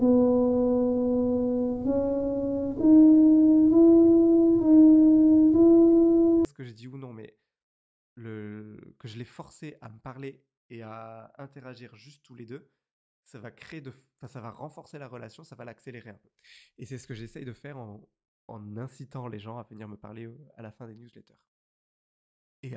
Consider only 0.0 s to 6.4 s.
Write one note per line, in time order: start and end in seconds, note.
0.00 1.84 B3
1.84 2.76 C#4
2.79 3.70 D#4
3.70 4.60 E4
4.60 5.53 D#4
5.53 6.45 E4